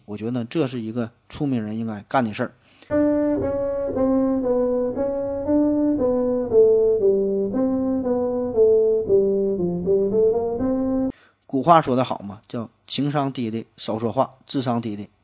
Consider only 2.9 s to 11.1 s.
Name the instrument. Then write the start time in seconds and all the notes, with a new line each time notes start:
tuba
2.90 D4
3.40 C#4
3.95 C4
4.42 B3
4.95 C#4
5.45 D4
5.98 B3
6.50 A3
6.99 G3
7.53 C4
8.03 B3
8.54 A3
9.07 G3
9.58 F3
9.85 G3
10.11 A3
10.32 A#3
10.58 C4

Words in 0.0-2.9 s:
我觉得这是一个聪明人应该干的事儿。